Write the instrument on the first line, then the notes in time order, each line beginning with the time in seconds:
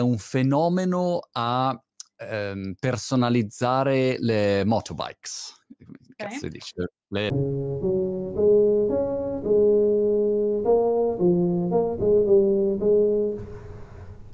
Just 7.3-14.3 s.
tuba
7.30 C#3
7.81 F#3
8.36 G#3
8.89 C#4
9.43 G#3
10.65 A#3
11.19 F3
11.71 A#3
12.00 G#3
12.26 G3
12.80 G#3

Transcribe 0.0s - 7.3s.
è un fenomeno a ehm, personalizzare le motorbikes. Okay. Cazzo dice? Le,